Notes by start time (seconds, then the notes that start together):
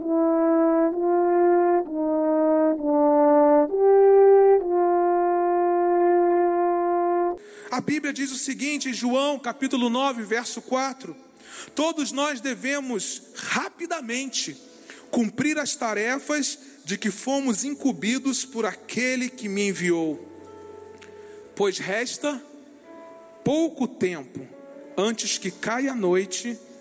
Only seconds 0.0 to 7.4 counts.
0.00 E4
0.92 F4
1.85 D#4
2.77 D4
3.68 G4
4.59 F4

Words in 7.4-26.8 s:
A Bíblia diz o seguinte em João capítulo 9, verso 4: Todos nós devemos rapidamente cumprir as tarefas de que fomos incumbidos por aquele que me enviou, pois resta pouco tempo antes que caia a noite